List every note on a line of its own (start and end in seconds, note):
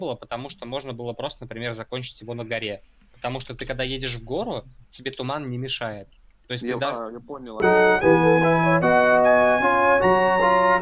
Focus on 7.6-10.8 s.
7.60 8.01 F#3
7.60 8.01 D#4
7.60 8.00 A4
7.60 8.01 F#5
8.01 8.81 E3
8.01 8.41 B3
8.01 8.21 G4
8.01 8.81 G#5
8.22 8.39 A4
8.39 8.82 E4
8.39 8.59 B4
8.63 8.81 C#5
8.81 9.60 B3
8.81 9.61 F#4
8.81 9.61 D#5
8.81 9.21 F#5
9.23 10.01 G#5
9.60 10.00 C#4
9.60 9.99 F4
9.60 10.81 C#5
9.99 10.81 F#3
9.99 10.39 F#4
9.99 10.81 A#5
10.41 10.81 F4